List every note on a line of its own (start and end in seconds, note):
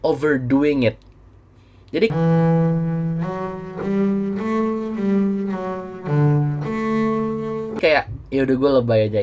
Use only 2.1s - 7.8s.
2.10 3.22 E3
3.22 3.79 F#3
3.81 4.37 G3
4.38 4.95 A3
4.96 5.51 G3
5.51 6.07 F#3
6.07 6.63 D3
6.64 7.78 A3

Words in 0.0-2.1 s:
overdoing it. Jadi